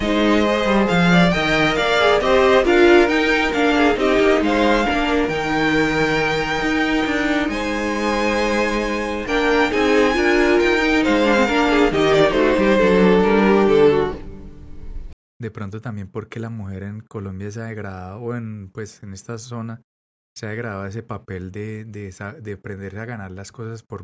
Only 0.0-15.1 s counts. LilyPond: <<
  \new Staff \with { instrumentName = "violin" } { \time 4/4 \tempo 4 = 136 dis''2 f''4 g''4 | f''4 dis''4 f''4 g''4 | f''4 dis''4 f''2 | g''1~ |
g''4 gis''2.~ | gis''4 g''4 gis''2 | g''4 f''2 dis''8 d''8 | c''2 ais'4 a'4 | }
  \new Staff \with { instrumentName = "violin" } { \time 4/4 c''2~ c''8 d''8 dis''4 | d''4 c''4 ais'2~ | ais'8 gis'8 g'4 c''4 ais'4~ | ais'1~ |
ais'4 c''2.~ | c''4 ais'4 gis'4 ais'4~ | ais'4 c''4 ais'8 gis'8 g'4 | fis'8 g'8 a'4. g'4 fis'8 | }
  \new Staff \with { instrumentName = "viola" } { \time 4/4 dis'4 gis'2 ais'4~ | ais'8 gis'8 g'4 f'4 dis'4 | d'4 dis'2 d'4 | dis'1~ |
dis'1~ | dis'4 d'4 dis'4 f'4~ | f'8 dis'4 d'16 c'16 d'4 dis'4~ | dis'4 d'2. | }
  \new Staff \with { instrumentName = "cello" } { \time 4/4 gis4. g8 f4 dis4 | ais4 c'4 d'4 dis'4 | ais4 c'8 ais8 gis4 ais4 | dis2. dis'4 |
d'4 gis2.~ | gis4 ais4 c'4 d'4 | dis'4 gis4 ais4 dis4 | a8 g8 fis4 g4 d4 | }
>>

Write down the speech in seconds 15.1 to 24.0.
de pronto también porque la mujer en Colombia se ha degradado, o en pues en esta zona se ha degradado ese papel de, de, esa- de aprenderse a ganar las cosas por